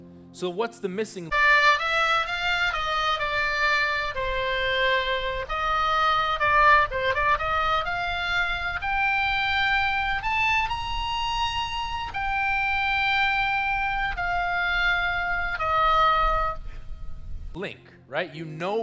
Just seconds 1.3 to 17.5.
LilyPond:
\new Staff \with { instrumentName = "oboe" } { \time 4/4 \tempo 4 = 126 d''4 e''4 f''4 dis''4 | d''2 c''2~ | c''8. dis''2 d''4 c''16~ | c''16 d''8 dis''4 f''2 g''16~ |
g''2~ g''8. a''4 ais''16~ | ais''2~ ais''8. g''4~ g''16~ | g''2. f''4~ | f''2 dis''2 | }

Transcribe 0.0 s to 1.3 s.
So, what's the missing